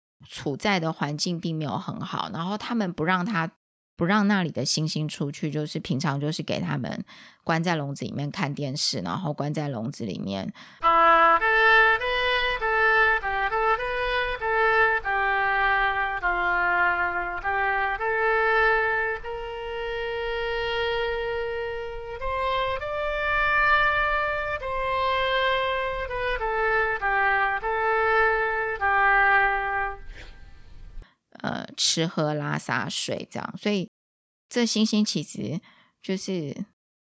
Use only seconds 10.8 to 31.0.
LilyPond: \new Staff \with { instrumentName = "oboe" } { \time 4/4 \tempo 4 = 100 e'4 a'4 b'4 a'4 | g'8 a'8 b'4 a'4 g'4~ | g'4 f'2 g'4 | a'2 ais'2~ |
ais'2. c''4 | d''2. c''4~ | c''4. b'8 a'4 g'4 | a'2 g'2 | }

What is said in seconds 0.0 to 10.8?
处在的环境并没有很好，然后他们不让它不让那里的猩猩出去，就是平常就是给他们关在笼子里面看电视，然后关在笼子里面。